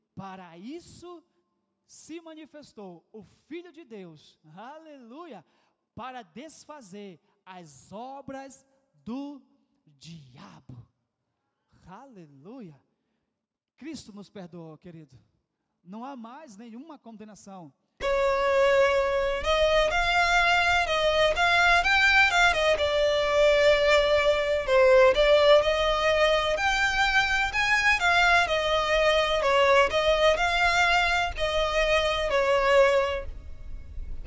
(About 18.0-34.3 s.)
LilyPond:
\new Staff \with { instrumentName = "violin" } { \time 4/4 \tempo 4 = 126 cis''2. dis''4 | f''2 dis''4 f''4 | g''4 f''8 dis''8 d''2~ | d''2 c''4 d''4 |
dis''2 g''2 | gis''4 f''4 dis''2 | cis''4 dis''4 f''2 | dis''2 cis''2 | }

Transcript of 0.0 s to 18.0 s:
Para isso se manifestou o Filho de Deus, aleluia, para desfazer as obras do diabo, aleluia. Cristo nos perdoou, querido, não há mais nenhuma condenação